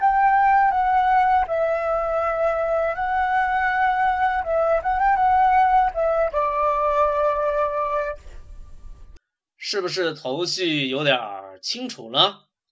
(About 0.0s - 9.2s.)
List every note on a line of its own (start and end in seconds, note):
0.00 0.70 G5
0.70 1.44 F#5
1.47 2.95 E5
2.95 4.43 F#5
4.43 4.80 E5
4.82 4.99 F#5
4.99 5.16 G5
5.16 5.90 F#5
5.94 6.31 E5
6.32 8.17 D5